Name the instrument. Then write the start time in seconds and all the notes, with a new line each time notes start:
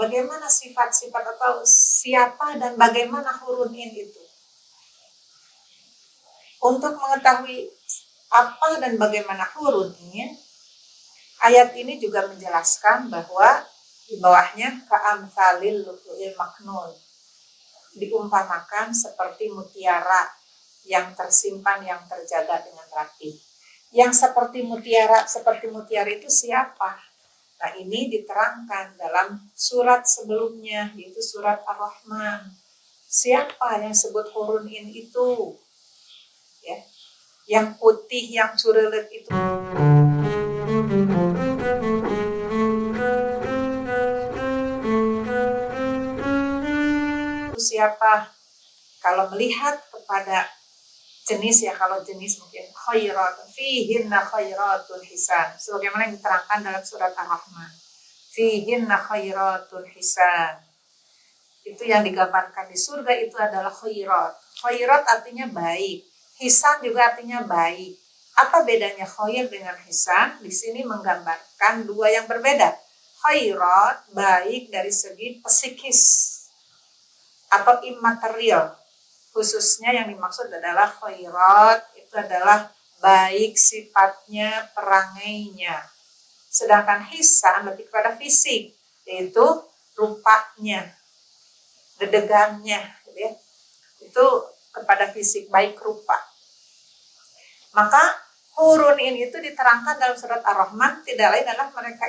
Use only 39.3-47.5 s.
double bass
39.30 F#3
39.77 D3
40.22 G#3
40.66 A3
40.88 G3
41.12 F3
41.36 C4
41.60 B3
41.81 A3
42.07 G#3
42.49 A3
42.96 B3
43.44 C4
43.86 B3
44.36 C4
44.83 A3
45.25 B3
45.72 C4
46.19 C#4
46.62 D4